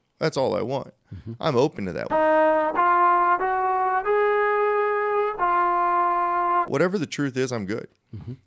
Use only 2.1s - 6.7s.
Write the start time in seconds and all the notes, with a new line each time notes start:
2.10 D#4
2.76 F4
3.39 F#4
4.04 G#4
5.38 F4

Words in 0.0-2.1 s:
That's all I want. Mm-hmm. I'm open to that.